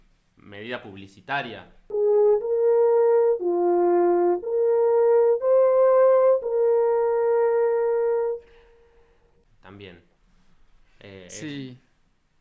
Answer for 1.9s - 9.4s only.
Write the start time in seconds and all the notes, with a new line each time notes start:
1.90 G#4
2.40 A#4
3.40 F4
4.42 A#4
5.40 C5
6.42 A#4